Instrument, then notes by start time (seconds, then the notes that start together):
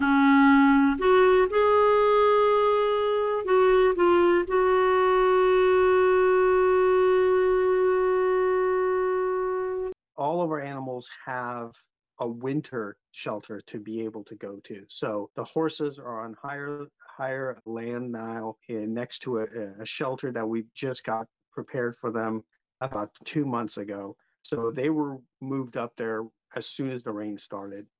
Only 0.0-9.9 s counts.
clarinet
0.00 C#4
0.98 F#4
1.50 G#4
3.44 F#4
3.95 F4
4.47 F#4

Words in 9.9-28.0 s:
all of our animals have a winter shelter to be able to go to. So the horses are on higher higher land now in next to a, a shelter that we just got prepared for them about two months ago. So they were moved up there as soon as the rain started.